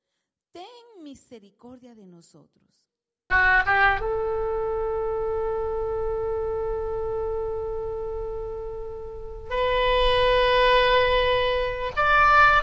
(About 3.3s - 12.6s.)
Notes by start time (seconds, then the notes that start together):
3.30 F#4
3.66 G4
4.00 A4
9.50 B4
11.96 D5